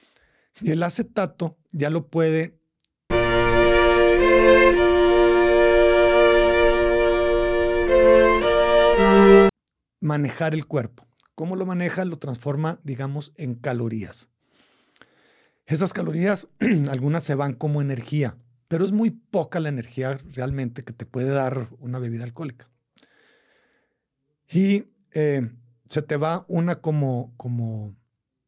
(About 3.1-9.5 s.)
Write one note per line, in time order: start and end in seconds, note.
3.10 3.63 A#2
3.10 8.94 F4
3.10 4.18 A#4
3.10 4.19 D5
3.65 4.19 A#3
4.18 4.72 A3
4.18 4.72 C5
4.18 4.74 C5
4.72 7.86 A#3
4.72 7.87 A#4
4.72 7.87 D5
7.86 8.41 A3
7.86 8.41 C5
8.41 8.96 A#3
8.41 9.49 A#4
8.41 8.95 D5
8.96 9.49 G3
8.96 9.49 G4
8.96 9.49 E5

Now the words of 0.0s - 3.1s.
Y el acetato ya lo puede